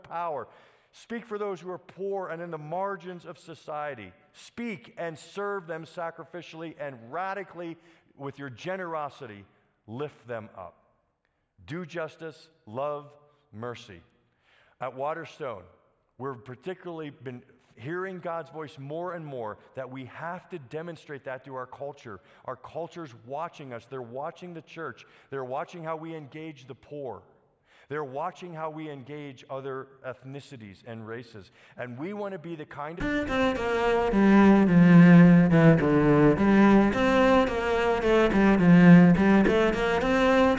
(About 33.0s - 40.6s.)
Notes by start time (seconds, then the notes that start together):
33.00 D4
33.28 C4
33.56 A#3
34.12 G3
34.67 F3
35.50 E3
35.80 D3
36.36 G3
36.93 C4
37.47 A#3
38.02 A3
38.32 G3
38.58 F3
39.17 G3
39.47 A3
39.73 A#3
40.01 C4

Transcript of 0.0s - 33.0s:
power, speak for those who are poor and in the margins of society, speak and serve them sacrificially and radically with your generosity, lift them up. Do justice, love mercy. At Waterstone, We've particularly been hearing God's voice more and more that we have to demonstrate that to our culture. Our culture's watching us, they're watching the church, they're watching how we engage the poor. They're watching how we engage other ethnicities and races. And we want to be the kind